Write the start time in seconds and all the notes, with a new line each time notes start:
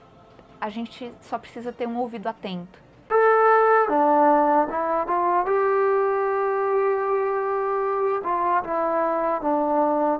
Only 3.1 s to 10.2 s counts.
3.10 A4
3.88 D4
4.69 E4
5.07 F4
5.45 G4
8.24 F4
8.63 E4
9.41 D4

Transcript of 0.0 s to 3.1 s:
A gente só precisa ter um ouvido atento